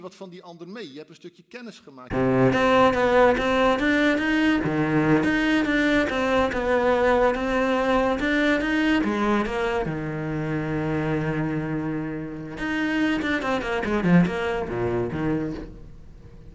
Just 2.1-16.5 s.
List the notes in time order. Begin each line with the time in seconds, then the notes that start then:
2.12 C3
2.52 C4
2.94 B3
3.37 C4
3.79 D4
4.18 D#4
4.64 D#3
5.23 D#4
5.65 D4
6.09 C4
6.52 B3
7.34 C4
8.19 D4
8.60 D#4
9.03 G#3
9.45 A#3
9.85 D#3
12.57 D#4
13.22 D4
13.42 C4
13.61 A#3
13.84 G#3
14.04 F3
14.26 A#3
14.68 A#2
15.12 D#3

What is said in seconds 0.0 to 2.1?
wat van die ander mee. Je hebt een stukje kennis gemaakt,